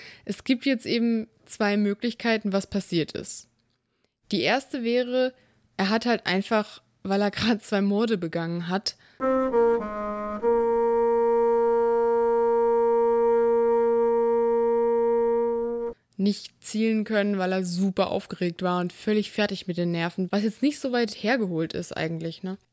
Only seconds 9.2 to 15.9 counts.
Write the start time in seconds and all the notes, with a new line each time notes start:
9.20 C4
9.51 A#3
9.78 G#3
10.41 A#3